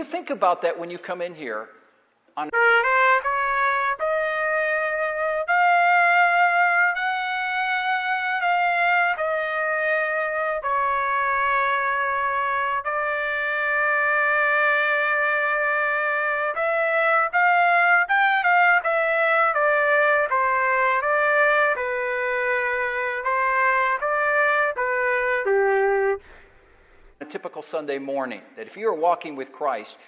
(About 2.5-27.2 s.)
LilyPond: \new Staff \with { instrumentName = "trumpet" } { \time 4/4 \tempo 4 = 81 ais'8 c''8 cis''4 dis''2 | f''2 fis''2 | f''4 dis''2 cis''4~ | cis''2 d''2~ |
d''2. e''4 | f''4 g''8 f''8 e''4 d''4 | c''4 d''4 b'2 | c''4 d''4 b'4 g'4 | }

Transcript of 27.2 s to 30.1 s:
a typical Sunday morning? That if you are walking with Christ,